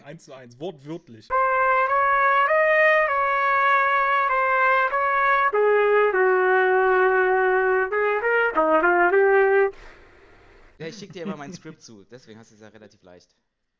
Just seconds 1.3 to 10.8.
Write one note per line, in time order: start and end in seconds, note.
1.30 1.88 C5
1.88 2.47 C#5
2.47 3.08 D#5
3.08 4.29 C#5
4.29 4.89 C5
4.90 5.51 C#5
5.53 6.13 G#4
6.13 7.91 F#4
7.91 8.21 G#4
8.21 8.52 A#4
8.56 8.83 D#4
8.83 9.12 F4
9.12 9.72 G4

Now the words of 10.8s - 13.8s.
Ja, ich schicke dir immer mein Skript zu. Deswegen hast du es ja relativ leicht.